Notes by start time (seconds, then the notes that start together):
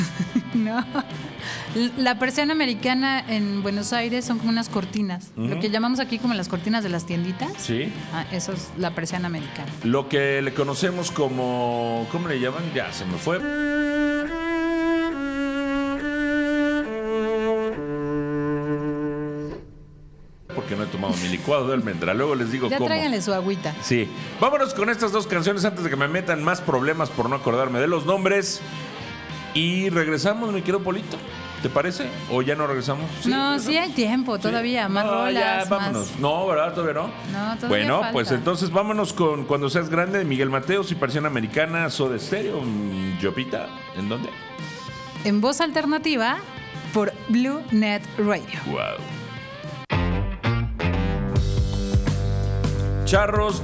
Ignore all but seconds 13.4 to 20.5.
13.40 D4
14.28 E4
15.12 C#4
16.00 D4
16.85 A3
17.76 D3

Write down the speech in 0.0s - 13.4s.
No. La persiana americana en Buenos Aires son como unas cortinas. Lo que llamamos aquí como las cortinas de las tienditas. Sí. Ah, eso es la persiana americana. Lo que le conocemos como. ¿Cómo le llaman? Ya se me fue